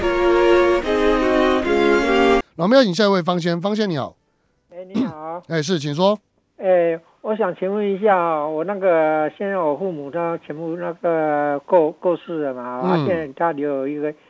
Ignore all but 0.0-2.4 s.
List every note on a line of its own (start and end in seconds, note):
0.00 0.82 A#3
0.00 0.81 F4
0.00 0.82 A#4
0.00 0.83 C#5
0.82 1.64 C4
0.82 1.64 D#4
0.82 1.21 G#4
0.82 1.64 D#5
1.21 1.62 F#4
1.63 2.02 G#3
1.63 2.41 C#4
1.63 2.03 F4
1.63 2.41 F5
2.02 2.41 A#3
2.02 2.41 G4